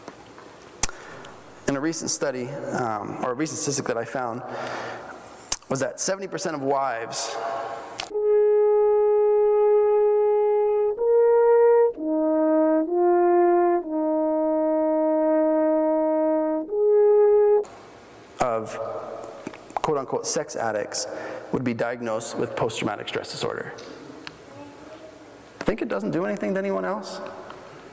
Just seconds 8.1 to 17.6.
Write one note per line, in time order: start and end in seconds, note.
8.10 10.96 G#4
10.97 11.92 A#4
11.97 12.86 D#4
12.86 13.81 F4
13.81 16.67 D#4
16.68 17.63 G#4